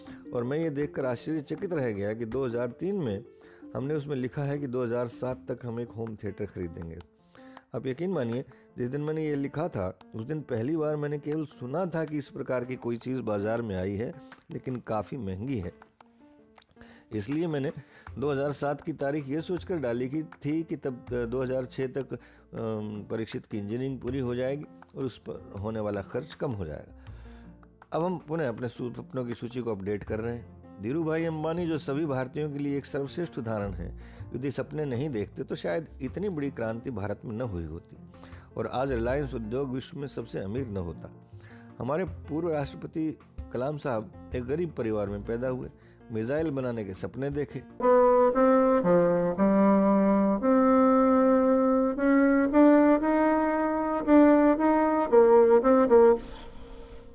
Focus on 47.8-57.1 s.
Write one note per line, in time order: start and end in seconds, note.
47.80 48.32 B3
48.34 48.82 C4
48.82 49.35 F3
49.37 50.40 G3
50.40 51.96 C4
51.96 52.48 C#4
52.51 53.00 D4
53.00 54.04 D#4
54.05 54.57 D4
54.57 55.09 D#4
55.09 55.62 A#3
55.62 55.88 C4
55.89 56.15 A#3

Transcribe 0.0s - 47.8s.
और मैं ये देखकर आश्चर्यचकित रह गया कि 2003 में हमने उसमें लिखा है कि 2007 तक हम एक होम थिएटर खरीदेंगे। आप यकीन मानिए, जिस दिन मैंने ये लिखा था, उस दिन पहली बार मैंने केवल सुना था कि इस प्रकार की कोई चीज़ बाज़ार में आई है, लेकिन काफ़ी महँगी है। इसलिए मैंने 2007 की तारीख ये सोचकर डाली की थी कि तब 2006 तक परीक्षित की इंजीनियरिंग पूरी हो जाएगी और उस पर होने वाला खर्च कम हो जाएगा। अब हम पुनः अपने सपनों की सूची को अपडेट कर रहे हैं। धीरू भाई अंबानी, जो सभी भारतीयों के लिए एक सर्वश्रेष्ठ उदाहरण है, यदि सपने नहीं देखते तो शायद इतनी बड़ी क्रांति भारत में न हुई होती और आज रिलायंस उद्योग विश्व में सबसे अमीर न होता। हमारे पूर्व राष्ट्रपति कलाम साहब एक गरीब परिवार में पैदा हुए। मिसाइल बनाने के सपने देखे।